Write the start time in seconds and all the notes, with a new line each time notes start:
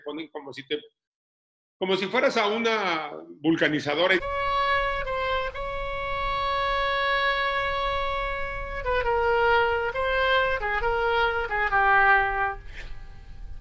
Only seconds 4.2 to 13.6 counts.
4.20 C#5
5.05 C5
5.54 C#5
8.84 B4
9.03 A#4
9.94 C5
10.60 G#4
10.81 A#4
11.49 G#4
11.70 G4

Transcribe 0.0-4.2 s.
ponen como si te como si fueras a una vulcanizadora y